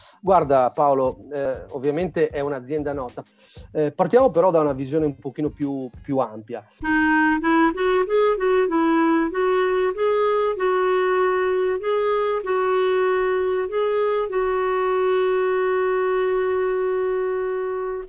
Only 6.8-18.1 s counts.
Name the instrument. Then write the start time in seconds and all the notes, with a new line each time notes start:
clarinet
6.82 D#4
7.41 E4
7.74 F#4
8.06 G#4
8.37 F#4
8.68 E4
9.30 F#4
9.94 G#4
10.56 F#4
11.79 G#4
12.43 F#4
13.68 G#4
14.29 F#4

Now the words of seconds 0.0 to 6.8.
Guarda Paolo, eh, ovviamente è un'azienda nota. Eh, partiamo però da una visione un pochino più, più ampia.